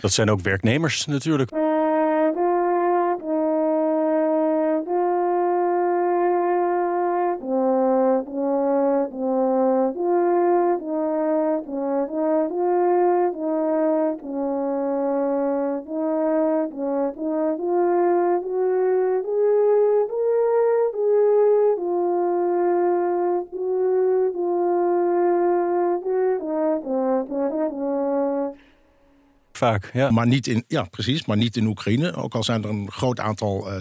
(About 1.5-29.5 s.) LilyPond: \new Staff \with { instrumentName = "horn" } { \time 4/4 \tempo 4 = 71 dis'4 f'4 dis'2 | f'2. c'4 | cis'4 c'4 f'4 dis'4 | cis'8 dis'8 f'4 dis'4 cis'4~ |
cis'4 dis'4 cis'8 dis'8 f'4 | fis'4 gis'4 ais'4 gis'4 | f'2 fis'4 f'4~ | f'4 fis'8 dis'8 c'8 cis'16 dis'16 cis'4 | }